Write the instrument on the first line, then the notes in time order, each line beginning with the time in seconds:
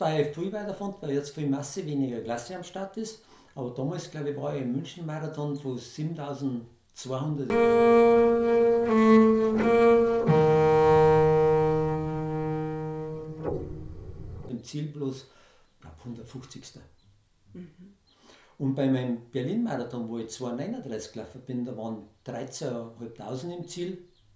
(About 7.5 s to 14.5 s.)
double bass
7.50 A#3
8.89 A3
9.62 A#3
10.28 D#3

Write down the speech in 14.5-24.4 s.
im Ziel bloß, glaube 150. Und bei meinem Berlin-Marathon, wo ich 239 gelaufen bin, da waren 13.500 im Ziel.